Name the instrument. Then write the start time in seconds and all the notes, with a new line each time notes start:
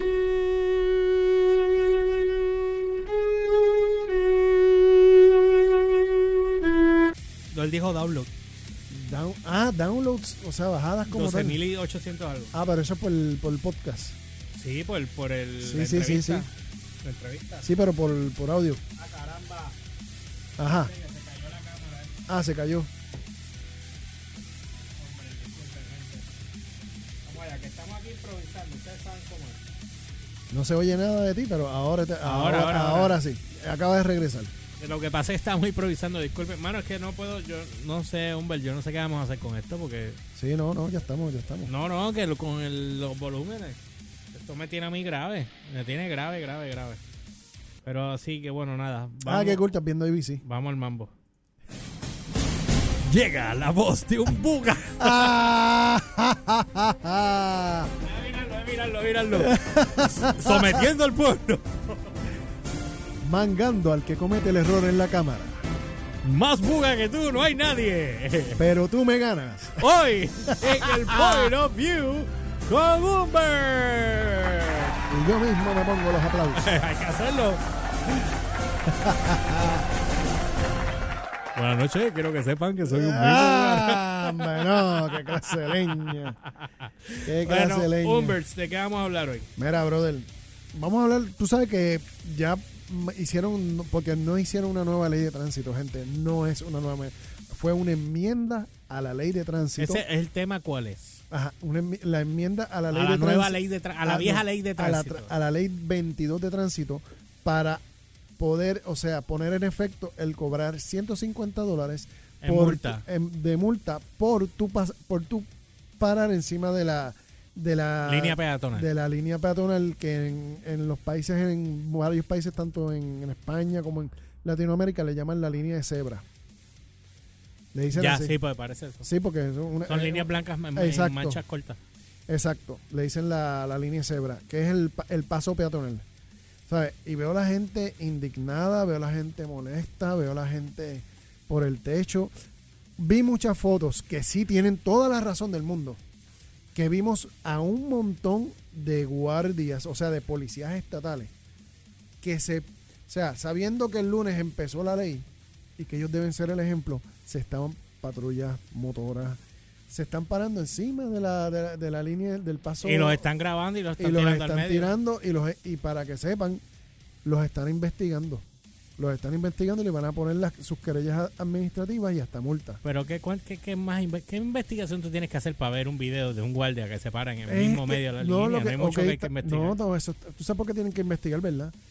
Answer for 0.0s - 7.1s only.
viola
0.00 F#4
3.07 G#4
4.08 F#4
6.61 E4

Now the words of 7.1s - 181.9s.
No, él dijo download. Down- ah, downloads, o sea, bajadas como 12 tal. mil y 800 algo. Ah, pero eso es por el, por el podcast. Sí, por el, por el Sí, la sí, sí, entrevista. sí. La entrevista. Sí, pero por, por audio. Ah, caramba. Ajá. Se cayó la cámara. eh. Ah, se cayó. Hombre, disculpen, gente. Vamos allá, que estamos aquí improvisando. Ustedes saben cómo es. No se oye nada de ti, pero ahora, te- Ahora, ahora, ahora, ahora, ahora. sí. Acaba de regresar. Lo que pasa es que estamos improvisando. Disculpen, mano, es que no puedo. Yo no sé, Humber, yo no sé qué vamos a hacer con esto porque. Sí, no, no, ya estamos, ya estamos. No, no, que lo- con el- los volúmenes. Esto me tiene a mí grave. Me tiene grave, grave, grave. Pero así que bueno, nada. Ah, qué cool, estás viendo ABC. Vamos al mambo. Llega la voz de un buga. míralo, míralo. Sometiendo al pueblo. Mangando al que comete el error en la cámara. Más buga que tú, no hay nadie. Pero tú me ganas. Hoy, en el Point of View, con Humber. Y yo mismo me pongo los aplausos. Hay que hacerlo. Buenas noches, quiero que sepan que soy un Ah, hombre, no, qué clase de leña. Qué clase de leña. ¿de qué vamos a hablar hoy? Mira, brother, vamos a hablar, tú sabes que ya hicieron, porque no hicieron una nueva ley de tránsito, gente, no es una nueva, fue una enmienda a la ley de tránsito. Ese es el tema, ¿cuál es? Ajá, una la enmienda a la ley A la de nueva tránsito- ley de tra- a la Ah, vieja ley de a la tránsito. A la, ley 22 de tránsito para poder, o sea, poner en efecto el cobrar 150 dólares En multa. en- de multa por tu pas- por tu parar encima de la de la Línea peatonal. de la línea peatonal que en, en los países en varios países tanto en, en España como en Latinoamérica le llaman la línea de cebra. Le dicen ya, así. sí, pues parece eso. Sí, porque son, una- Son eh, líneas blancas en- en exacto. manchas cortas. Exacto, le dicen la, la línea cebra, que es el, el paso peatonal. ¿Sabes? Y veo la gente indignada, veo la gente molesta, veo la gente por el techo. Vi muchas fotos que sí tienen toda la razón del mundo. Que vimos a un montón de guardias, o sea, de policías estatales, que se, o sea, sabiendo que el lunes empezó la ley y que ellos deben ser el ejemplo, se estaban patrullas, motoras, se están parando encima de la, de la, de la línea del paso Y los están grabando y los y están los tirando al medio. tirando y los y para que sepan los están investigando los están investigando y le van a poner las, sus querellas administrativas y hasta multas Pero ¿qué, cuán- qué, qué más ¿qué investigación tú tienes que hacer para ver un video de un guardia que se para en el Es mismo que- medio de la no, línea? lo No que- hay mucho que hay que investigar. no, no, eso, tú sabes por qué tienen que investigar verdad